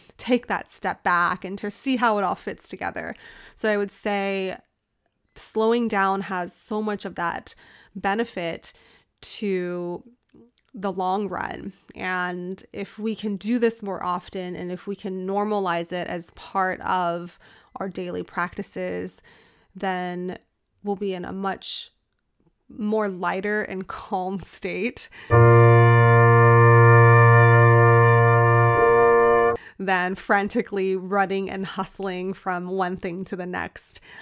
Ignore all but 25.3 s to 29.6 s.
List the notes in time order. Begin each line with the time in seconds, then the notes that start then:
25.30 A#2 F4 A#4 D5
28.76 A#3